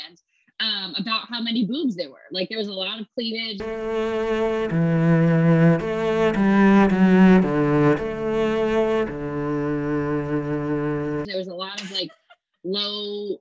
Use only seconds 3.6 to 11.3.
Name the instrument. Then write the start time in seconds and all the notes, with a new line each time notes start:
cello
3.60 A3
4.71 E3
5.80 A3
6.35 G3
6.90 F#3
7.42 D3
7.98 A3
9.07 D3